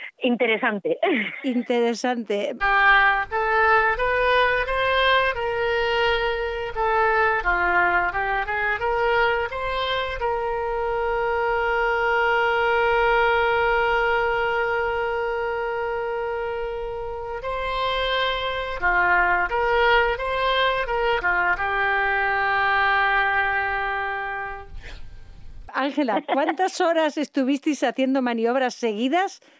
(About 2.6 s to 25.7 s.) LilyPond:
\new Staff \with { instrumentName = "oboe" } { \time 4/4 \tempo 4 = 87 g'4 a'4 b'4 c''4 | ais'2 a'4 f'4 | g'8 gis'8 ais'4 c''4 ais'4~ | ais'1~ |
ais'1~ | ais'4. c''2 f'8~ | f'8 ais'4 c''4 ais'8 f'8 g'8~ | g'1 | }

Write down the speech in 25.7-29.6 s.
Ángela cuántas horas estuvisteis haciendo maniobras seguidas